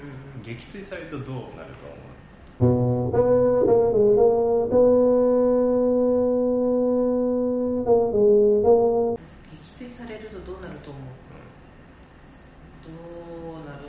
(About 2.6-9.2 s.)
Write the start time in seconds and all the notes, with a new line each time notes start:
2.60 B2
3.13 B3
3.66 A#3
3.92 G#3
4.16 A#3
4.71 B3
7.86 A#3
8.12 G#3
8.63 A#3